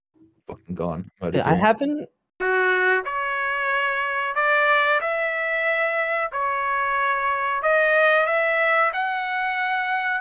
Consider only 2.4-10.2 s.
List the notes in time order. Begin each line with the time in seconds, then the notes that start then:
2.40 F#4
3.04 C#5
4.35 D5
5.01 E5
6.32 C#5
7.62 D#5
8.26 E5
8.93 F#5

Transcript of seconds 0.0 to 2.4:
Fucking gone. I haven't